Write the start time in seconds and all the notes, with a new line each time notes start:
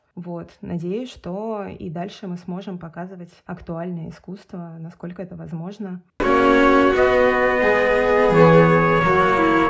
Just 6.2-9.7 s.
6.20 A#3 C#4 F#4 C#5
6.92 B3 D#5
7.62 G#3 G#4
8.30 E3 C#5
9.01 F#3 A#3 F#4
9.37 E4